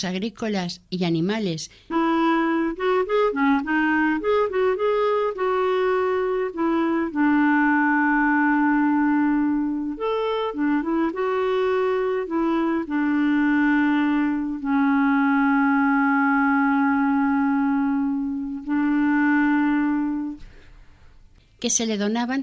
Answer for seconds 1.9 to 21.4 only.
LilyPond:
\new Staff \with { instrumentName = "clarinet" } { \time 4/4 \tempo 4 = 104 e'4. fis'8 gis'8 cis'8 dis'4 | gis'8 fis'8 gis'4 fis'2 | e'4 d'2.~ | d'2 a'4 d'8 e'8 |
fis'2 e'4 d'4~ | d'2 cis'2~ | cis'1~ | cis'4 d'2. | }